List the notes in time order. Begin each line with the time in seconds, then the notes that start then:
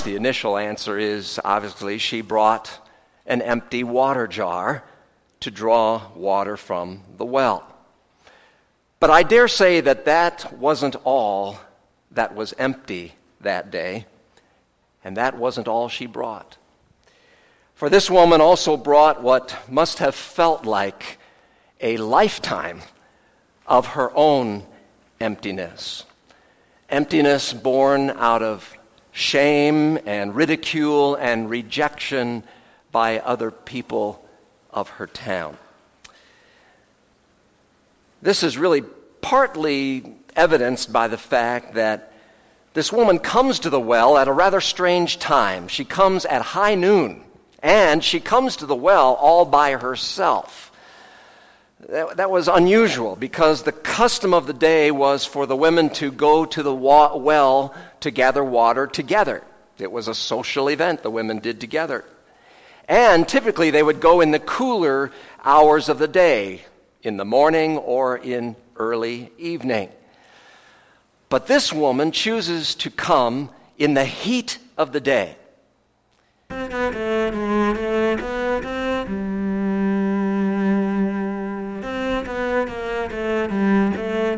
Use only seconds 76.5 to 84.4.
76.50 C4
76.71 B3
76.93 A3
77.33 G#3
77.75 A3
78.20 B3
78.63 C4
79.06 G3
81.82 C4
82.26 B3
82.67 A#3
83.11 A3
83.49 G3
83.96 A3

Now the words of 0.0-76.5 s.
the initial answer is obviously she brought an empty water jar to draw water from the well. But I dare say that that wasn't all that was empty that day, and that wasn't all she brought. For this woman also brought what must have felt like a lifetime of her own emptiness. Emptiness born out of shame and ridicule and rejection by other people of her town. This is really partly evidenced by the fact that this woman comes to the well at a rather strange time. She comes at high noon, and she comes to the well all by herself. That, that was unusual because the custom of the day was for the women to go to the wa- well to gather water together. It was a social event the women did together. And typically they would go in the cooler hours of the day, in the morning or in early evening. But this woman chooses to come in the heat of the day.